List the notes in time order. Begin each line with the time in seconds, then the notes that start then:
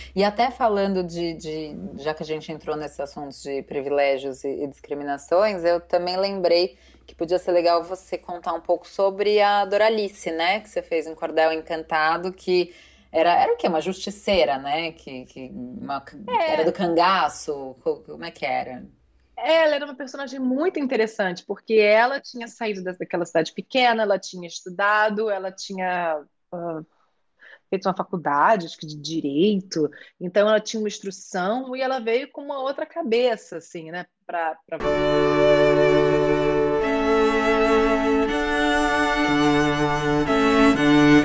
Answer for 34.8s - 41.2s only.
34.80 D3 F#4 A4 D5
36.80 A3 C#4 E5
38.26 D4 F#5
39.28 D3
40.26 A3 C#4 E5
40.74 D3 D4 F#5